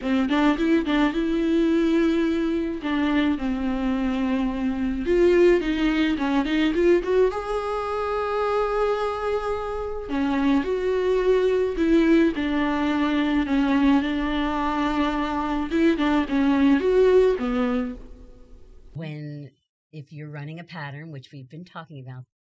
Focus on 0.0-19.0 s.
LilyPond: \new Staff \with { instrumentName = "viola" } { \time 4/4 \tempo 4 = 107 c'8 d'8 e'8 d'8 e'2~ | e'4 d'4 c'2~ | c'4 f'4 dis'4 cis'8 dis'8 | f'8 fis'8 gis'2.~ |
gis'2 cis'4 fis'4~ | fis'4 e'4 d'2 | cis'4 d'2. | e'8 d'8 cis'4 fis'4 b4 | }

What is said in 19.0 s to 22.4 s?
When if you're running a pattern, which we've been talking about